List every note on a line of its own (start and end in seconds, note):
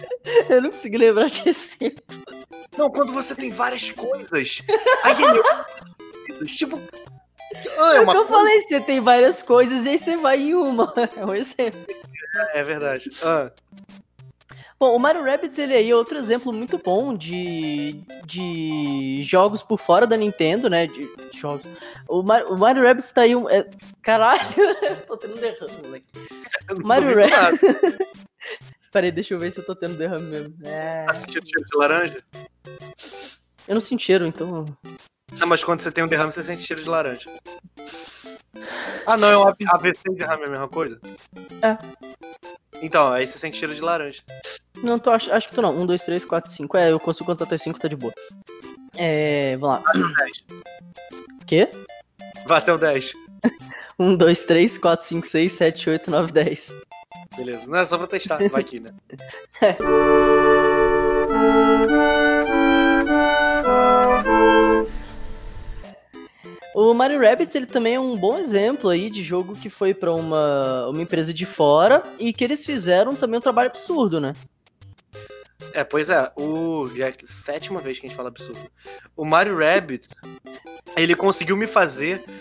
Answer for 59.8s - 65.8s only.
59.80 61.28 D3
59.80 61.27 F#4
59.80 63.61 A4
59.80 61.27 D5
61.27 61.88 A3
61.27 61.86 C#4
61.27 61.87 E5
61.86 62.45 D4
61.86 62.47 D4
61.86 62.45 F#5
62.45 63.06 C#4
62.45 63.06 E4
62.45 63.04 G5
63.05 63.65 D4
63.05 63.63 D4
63.05 63.62 F#5
63.61 64.25 G#3
63.61 64.22 B3
63.61 64.20 B4
63.61 64.06 E5
64.08 64.23 D5
64.23 64.83 A3
64.23 64.83 E4
64.23 64.83 A4
64.23 64.82 C5